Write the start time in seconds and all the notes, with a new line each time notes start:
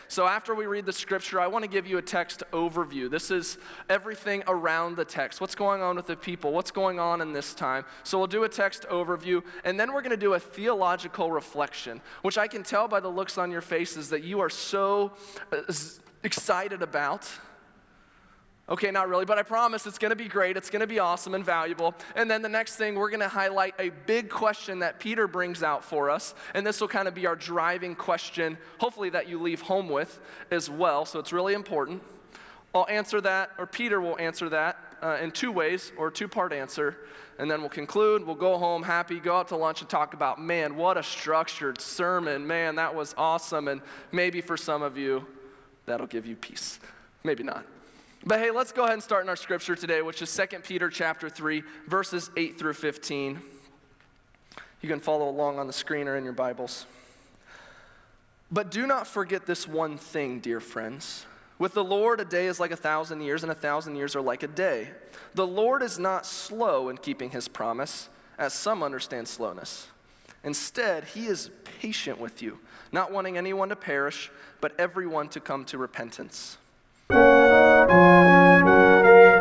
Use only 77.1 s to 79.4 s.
77.10 A#3 C#4 C#5 F#5
77.49 D#4
77.87 F3 F4 G#5
78.26 C#4
78.64 F#3 A#4 F#5
79.03 A#4 F5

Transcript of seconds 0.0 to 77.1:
So after we read the scripture, I want to give you a text overview. This is everything around the text. What's going on with the people? What's going on in this time? So we'll do a text overview. And then we're going to do a theological reflection, which I can tell by the looks on your faces that you are so. Uh, excited about. Okay, not really, but I promise it's gonna be great. It's gonna be awesome and valuable. And then the next thing, we're gonna highlight a big question that Peter brings out for us. And this will kind of be our driving question, hopefully, that you leave home with as well. So it's really important. I'll answer that, or Peter will answer that. uh, in two ways or two part answer, and then we'll conclude. We'll go home happy, go out to lunch, and talk about, man, what a structured sermon. Man, that was awesome. And maybe for some of you, that'll give you peace. Maybe not. But hey, let's go ahead and start in our scripture today, which is 2 Peter chapter 3, verses 8 through 15. You can follow along on the screen or in your Bibles. But do not forget this one thing, dear friends. With the Lord, a day is like a thousand years, and a thousand years are like a day. The Lord is not slow in keeping his promise, as some understand slowness. Instead, he is patient with you, not wanting anyone to perish, but everyone to come to repentance.